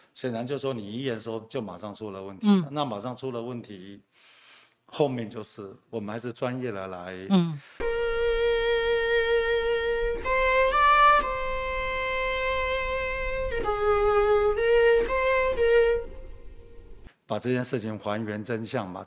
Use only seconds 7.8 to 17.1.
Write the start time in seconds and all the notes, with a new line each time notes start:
7.80 A#4
10.24 C5
10.72 D5
11.22 C5
13.51 A#4
13.64 G#4
14.57 A#4
15.08 C5
15.56 A#4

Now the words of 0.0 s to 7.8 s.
显然就说你一验收就马上出了问题。嗯，那马上出了问题，后面就是我们还是专业的来，嗯，